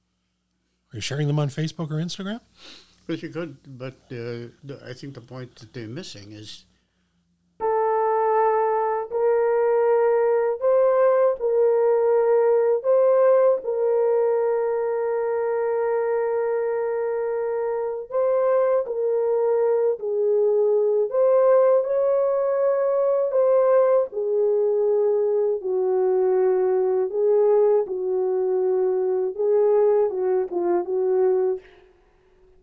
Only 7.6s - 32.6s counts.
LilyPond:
\new Staff \with { instrumentName = "horn" } { \time 4/4 \tempo 4 = 80 a'2 ais'2 | c''4 ais'2 c''4 | ais'1~ | ais'2 c''4 ais'4~ |
ais'8 gis'4. c''4 cis''4~ | cis''4 c''4 gis'2 | fis'2 gis'4 fis'4~ | fis'4 gis'4 fis'8 f'8 fis'4 | }